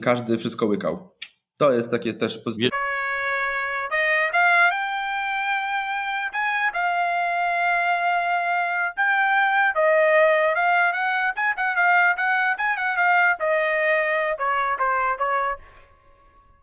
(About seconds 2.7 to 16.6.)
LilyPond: \new Staff \with { instrumentName = "trumpet" } { \time 4/4 \tempo 4 = 149 cis''2. dis''4 | f''4 g''2.~ | g''4 gis''4 f''2~ | f''2.~ f''8 g''8~ |
g''4. dis''2 f''8~ | f''8 fis''4 gis''8 fis''8 f''4 fis''8~ | fis''8 gis''8 fis''8 f''4 dis''4.~ | dis''4 cis''4 c''4 cis''4 | }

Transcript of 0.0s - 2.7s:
każdy wszystko łykał. To jest takie też pozytywne.